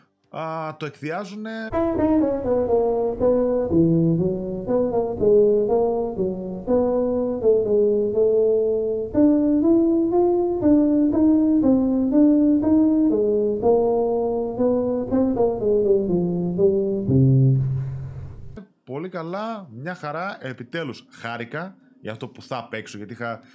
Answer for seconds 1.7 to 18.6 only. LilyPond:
\new Staff \with { instrumentName = "tuba" } { \time 4/4 \tempo 4 = 121 e'8 dis'8 cis'8 b8 ais4 b4 | e4 fis4 b8 ais8 gis4 | ais4 fis4 b4. a8 | gis4 a2 d'4 |
e'4 f'4 d'4 dis'4 | c'4 d'4 dis'4 gis4 | ais2 b4 c'8 ais8 | gis8 g8 f4 g4 c4 | }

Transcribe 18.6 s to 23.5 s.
πολύ καλά, μια χαρά, επιτέλους χάρηκα για αυτό που θα παίξω, γιατί είχα